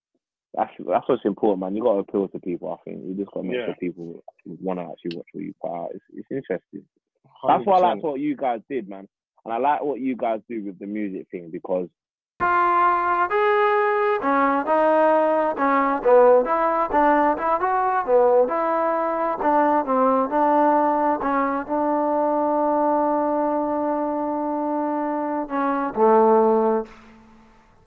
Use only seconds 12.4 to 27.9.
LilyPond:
\new Staff \with { instrumentName = "trombone" } { \time 4/4 \tempo 4 = 133 f'2 gis'2 | cis'4 dis'2 cis'4 | b4 e'4 d'4 e'8 fis'8~ | fis'8 b4 e'2 d'8~ |
d'8 c'4 d'2 cis'8~ | cis'8 d'2.~ d'8~ | d'1~ | d'4 cis'4 a2 | }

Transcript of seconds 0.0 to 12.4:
that's that's what's important, man. You got to appeal to people. I think you just got to make Yeah. sure people want to actually watch what you put out. It's, it's interesting. That's why I liked what you guys did, man. And I like what you guys do with the music thing because